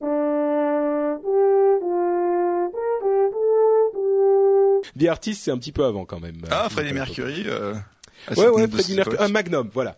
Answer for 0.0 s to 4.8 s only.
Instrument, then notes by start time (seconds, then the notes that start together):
horn
0.01 D4
1.23 G4
1.80 F4
2.73 A#4
3.01 G4
3.32 A4
3.93 G4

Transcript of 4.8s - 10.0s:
The Artist, c'est un petit peu avant quand même. Ah, Freddie Mercury. Euh... ouais, ouais, Freddie Mercury. Un Magnum, voilà.